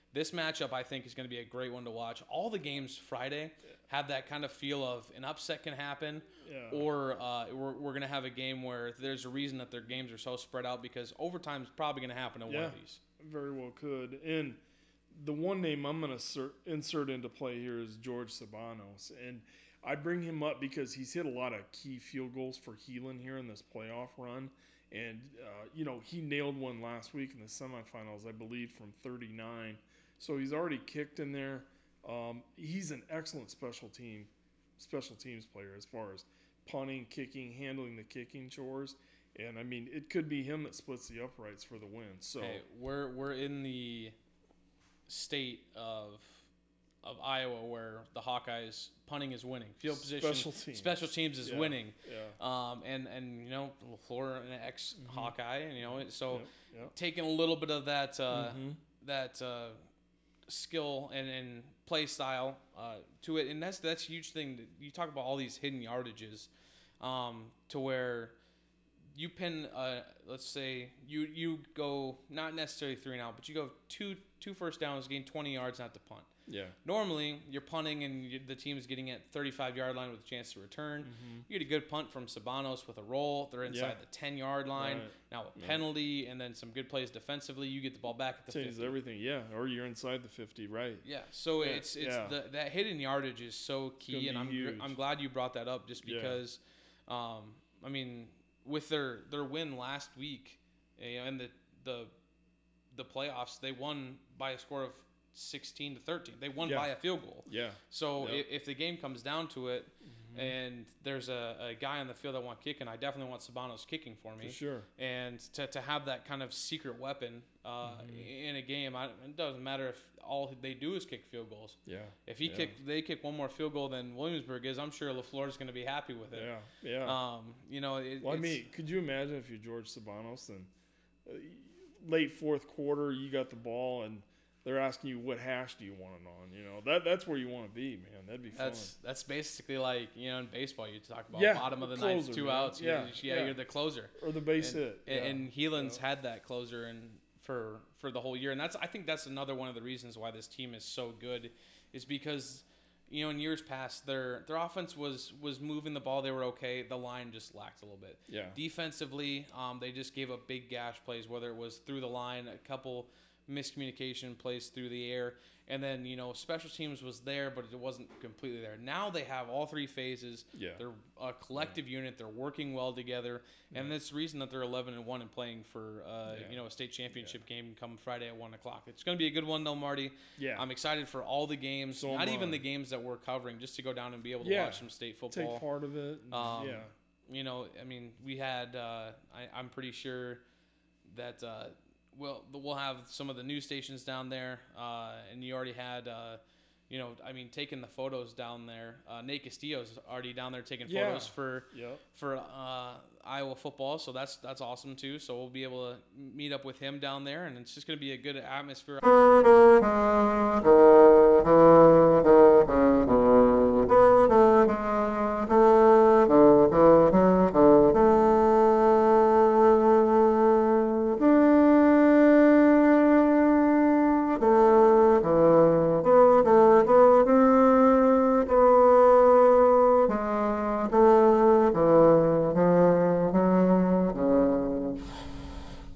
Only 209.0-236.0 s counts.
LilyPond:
\new Staff \with { instrumentName = "bassoon" } { \time 4/4 \tempo 4 = 74 b8 ais8 gis4 dis4 e4 | dis8 cis8 b,4 b8 a8 gis4 | a4 d8 e8 fis8 d8 a4~ | a2. d'4~ |
d'2. a4 | e4 b8 a8 b8 c'4. | b2 gis4 a4 | e4 f4 fis4 cis4 | }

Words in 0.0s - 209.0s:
this matchup, I think, is going to be a great one to watch. All the games Friday have that kind of feel of an upset can happen, Yeah. or uh, we're, we're going to have a game where there's a reason that their games are so spread out because overtime is probably going to happen in one of these. Very well could. And the one name I'm going to insert into play here is George Sabanos. And I bring him up because he's hit a lot of key field goals for Heelan here in this playoff run. And, uh, you know, he nailed one last week in the semifinals, I believe, from 39. So he's already kicked in there. Um, he's an excellent special team, special teams player as far as punting, kicking, handling the kicking chores. And I mean, it could be him that splits the uprights for the win. So Okay, we're we're in the state of of Iowa where the Hawkeyes punting is winning, field position, Special teams. special teams is Yeah, winning. yeah. Um, and and you know Lafleur an ex Hawkeye, and you know so Yep, yep. taking a little bit of that uh, that uh, skill and, and play style uh, to it, and that's that's a huge thing. You talk about all these hidden yardages, um, to where you pin uh, let's say you you go not necessarily three and out, but you go two two first downs, gain twenty yards, not to punt. yeah, Normally, you're punting and you, the team is getting at 35 yard line with a chance to return. You get a good punt from Sabanos with a roll. They're inside Yeah. the 10 yard line. Right. Now a penalty and then some good plays defensively. You get the ball back at the changes 50. everything. Yeah, or you're inside the 50, right? Yeah, so Yeah, it's it's yeah. the, that hidden yardage is so key, and I'm huge. I'm glad you brought that up just Yeah. because, um, I mean, with their their win last week, you know, in the the the playoffs, they won by a score of 16 to 13. They won Yeah. by a field goal. Yeah, So Yep. if, if the game comes down to it, and there's a, a guy on the field I want kicking, I definitely want Sabanos kicking for me. for sure. And to, to have that kind of secret weapon uh, Mm-hmm. in a game, I, it doesn't matter if all they do is kick field goals. Yeah. If he yeah. kick, they kick one more field goal than Williamsburg is. I'm sure Lafleur is going to be happy with it. Yeah, yeah. Um, you know, it, well, I mean, could you imagine if you're George Sabanos and uh, late fourth quarter, you got the ball and they're asking you what hash do you want it on. You know that that's where you want to be, man. That'd be fun. That's that's basically like you know in baseball you talk about Yeah, bottom of the ninth, two man. outs. Yeah, Yeah, yeah, yeah. you're the closer. or the base and, hit. and- yeah. and Heelan's had that closer and for for the whole year, and that's I think that's another one of the reasons why this team is so good, is because you know in years past their their offense was was moving the ball, they were okay. The line just lacked a little bit. Yeah. Defensively, um, they just gave up big gash plays, whether it was through the line, a couple miscommunication plays through the air, and then you know special teams was there, but it wasn't completely there. Now they have all three phases. Yeah. They're a collective unit. They're working well together, and that's the reason that they're 11 and one and playing for uh, Yeah. you know a state championship game come Friday at one o'clock. It's going to be a good one though, Marty. Yeah. I'm excited for all the games, So not even the games that we're covering, just to go down and be able to Yeah. watch some state football. take part of it. Um, yeah. You know, I mean, we had. Uh, I, I'm pretty sure that uh, we'll we'll have some of the news stations down there, uh, and you already had. Uh, you know, I mean, taking the photos down there. Uh, Nate Castillo's already down there taking Yeah. photos for Yep. for uh, Iowa football, so that's that's awesome too. So we'll be able to meet up with him down there, and it's just going to be a good atmosphere.